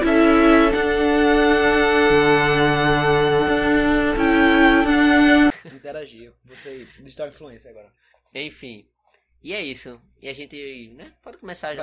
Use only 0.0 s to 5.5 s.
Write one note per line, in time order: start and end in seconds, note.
0.00 0.72 C#4
0.00 0.69 E4
0.00 5.50 A4
0.00 0.72 E5
0.70 4.15 D4
0.70 2.10 D4
0.70 4.17 F#5
2.10 3.46 D3
3.46 4.15 D4
4.16 4.83 C#4
4.16 4.85 E4
4.16 4.86 G5
4.83 5.50 D4
4.83 5.50 F#5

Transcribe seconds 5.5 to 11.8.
interagir. Você digital influência agora. Enfim. E é isso. E a gente, né? Pode começar já.